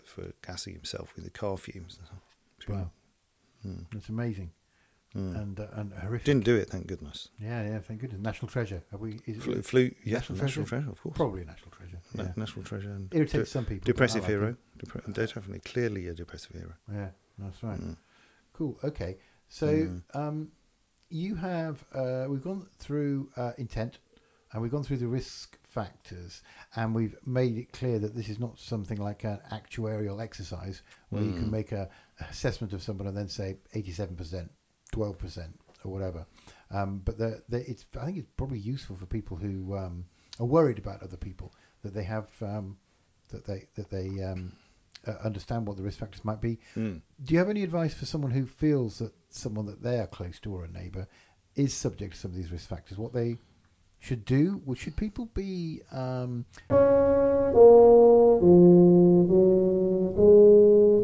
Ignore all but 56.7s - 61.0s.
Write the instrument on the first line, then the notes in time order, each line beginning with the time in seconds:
tuba
56.70 C#4
57.53 A#3
58.40 F3
59.28 F#3
60.16 G#3